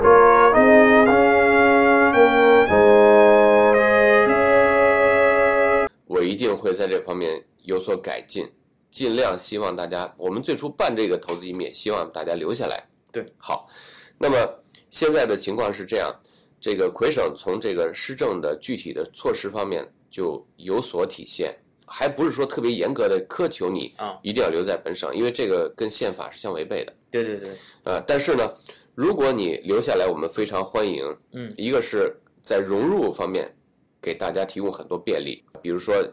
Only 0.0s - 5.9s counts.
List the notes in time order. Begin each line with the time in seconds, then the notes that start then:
0.00 A#3 F4 A#4 C#5
0.52 C4 D#4 G#4 D#5
1.05 C#4 F5
2.13 A#3 A#4 G5
2.66 G#3 D#4 C5 G#5
3.73 G#4 D#5
4.26 C#4 C#5 E5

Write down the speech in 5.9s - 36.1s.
我一定会在这方面有所改进，尽量希望大家，我们最初办这个投资移民，也希望大家留下来。对，好，那么现在的情况是这样，这个魁省从这个施政的具体的措施方面就有所体现，还不是说特别严格的苛求你啊一定要留在本省，因为这个跟宪法是相违背的。对对对，呃，但是呢，如果你留下来，我们非常欢迎。嗯，一个是在融入方面给大家提供很多便利，比如说